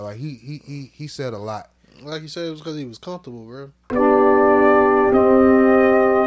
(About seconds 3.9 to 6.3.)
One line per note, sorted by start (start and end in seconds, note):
3.90 5.08 B3
3.90 5.11 D4
3.90 6.27 G4
3.90 5.12 D5
5.11 6.27 C4
5.11 6.27 D#5